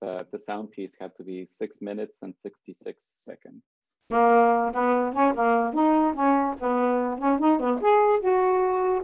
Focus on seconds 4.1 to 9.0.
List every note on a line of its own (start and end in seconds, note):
4.10 4.72 A#3
4.73 5.13 B3
5.13 5.33 C#4
5.34 5.73 A#3
5.73 6.13 D#4
6.13 6.54 C#4
6.59 7.18 B3
7.18 7.39 C#4
7.39 7.59 D#4
7.59 7.80 B3
7.81 8.19 G#4
8.19 9.02 F#4